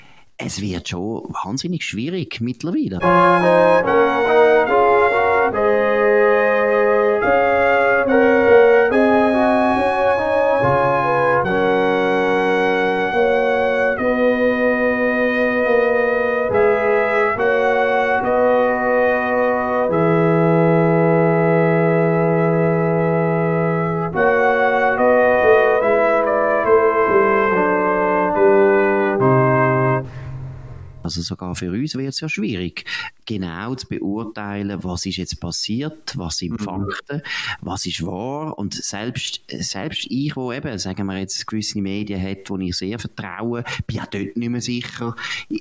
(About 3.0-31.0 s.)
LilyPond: <<
  \new Staff \with { instrumentName = "trumpet" } { \time 4/4 \tempo 4 = 71 gis''4 fis''4 f''4 dis''4~ | dis''4 f''4 fis''4 gis''4~ | gis''2 fis''2~ | fis''4 dis''2. |
e''4 fis''4 dis''2 | e''1~ | e''4 fis''4 dis''4 e''8 d''8 | c''2 b'4 c''4 | }
  \new Staff \with { instrumentName = "horn" } { \time 4/4 cis''8 c''8 ais'4 gis'8 ais'8 c''4~ | c''4 cis''2 dis''4 | cis''4. b'8 ais'2 | cis''4 b'2.~ |
b'4 cis''4 b'2~ | b'1~ | b'4 cis''4 b'2 | a'2 g'2 | }
  \new Staff \with { instrumentName = "trombone" } { \time 4/4 f'8 dis'8 cis'8 dis'8 f'8 fis'8 gis'4~ | gis'2 ais'4 gis'8 fis'8~ | fis'8 dis'8 f'4 cis'2 | fis'1 |
gis'4 fis'2. | gis'1~ | gis'4 fis'2 e'4~ | e'4 d'2 dis'4 | }
  \new Staff \with { instrumentName = "tuba" } { \time 4/4 f4 ais4 cis'4 gis4~ | gis4 cis'4 c'8 ais8 c'4 | cis'4 cis4 fis2 | ais4 b2 ais4 |
gis4 ais4 b2 | e1~ | e4 ais4 b8 a8 gis4 | a8 g8 fis4 g4 c4 | }
>>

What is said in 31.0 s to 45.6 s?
Also sogar für uns wird es ja schwierig, genau zu beurteilen, was ist jetzt passiert, was sind mhm. Fakten, was ist wahr. Und selbst, selbst ich, wo eben, sagen wir jetzt, gewisse Medien hat, wo ich sehr vertraue, bin auch dort nicht mehr sicher,